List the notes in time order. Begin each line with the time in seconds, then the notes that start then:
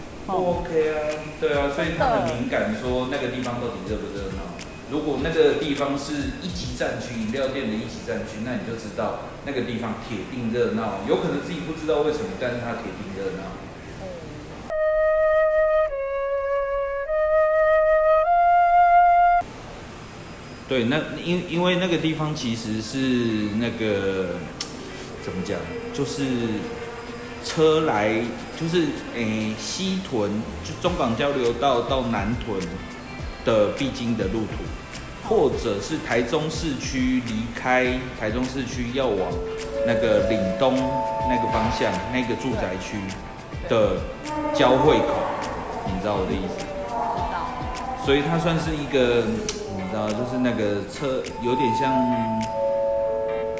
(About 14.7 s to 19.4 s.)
14.70 D#5
15.88 C#5
17.06 D#5
18.23 F5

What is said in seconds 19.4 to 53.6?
对，那因因为那个地方其实是那个怎么讲，就是车来就是诶、西屯就中港交流道到南屯的必经的路途，或者是台中市区离开台中市区要往那个岭东那个方向那个住宅区的交汇口，你知道我的意思？知道。所以它算是一个，你知道，就是那个车有点像，